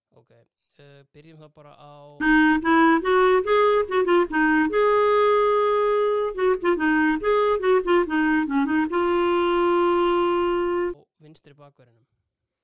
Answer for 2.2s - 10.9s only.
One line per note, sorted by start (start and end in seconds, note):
2.20 2.60 D#4
2.62 3.01 E4
3.01 3.43 F#4
3.43 3.85 G#4
3.88 4.04 F#4
4.04 4.25 F4
4.30 4.69 D#4
4.69 6.34 G#4
6.34 6.55 F#4
6.61 6.76 F4
6.76 7.18 D#4
7.20 7.59 G#4
7.59 7.80 F#4
7.84 8.05 F4
8.06 8.46 D#4
8.46 8.65 C#4
8.65 8.86 D#4
8.90 10.94 F4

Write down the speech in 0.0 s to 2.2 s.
Ok, uh, byrjum þá bara á